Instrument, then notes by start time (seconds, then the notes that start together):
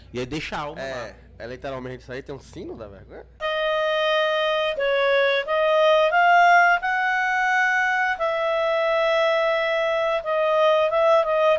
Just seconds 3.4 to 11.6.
clarinet
3.40 D#5
4.77 C#5
5.45 D#5
6.11 F5
6.81 F#5
8.18 E5
10.23 D#5
10.90 E5
11.24 D#5